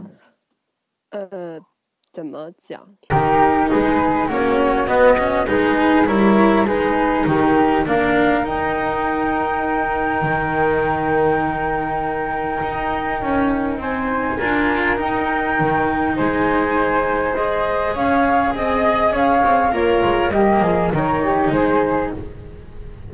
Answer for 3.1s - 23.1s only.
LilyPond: <<
  \new Staff \with { instrumentName = "flute" } { \time 4/4 \tempo 4 = 101 ais'4 b'4 cis''4 dis''4 | b'4 cis''4 b'4 ais'4 | f''4 g''2.~ | g''1~ |
g''2 gis''2 | g''2 gis''2 | dis''4 f''4 dis''4 f''4 | cis''4 dis''4 cis''4 c''4 | }
  \new Staff \with { instrumentName = "flute" } { \time 4/4 g'4 gis'4 fis'2 | gis'4 ais'4 gis'4 g'4 | ais'1~ | ais'1~ |
ais'2 c''4 ais'4~ | ais'2 c''2~ | c''4 cis''4 dis''4 cis''4 | f'4 g'8 gis'8 ais'8 g'8 gis'4 | }
  \new Staff \with { instrumentName = "cello" } { \time 4/4 dis'2 cis'4 b8 cis'8 | dis'4 e'4 dis'2 | d'4 dis'2.~ | dis'1~ |
dis'2. f'4 | dis'1 | gis'1 | ais'4 ais4 dis'2 | }
  \new Staff \with { instrumentName = "double bass" } { \time 4/4 dis4 gis4 ais4 b4 | gis4 g4 gis4 dis4 | ais4 dis'2. | dis1 |
dis'4 cis'4 c'4 d'4 | dis'4 dis4 gis2~ | gis4 cis'4 c'4 cis'8 c'8 | ais8 gis8 g8 f8 dis4 gis4 | }
>>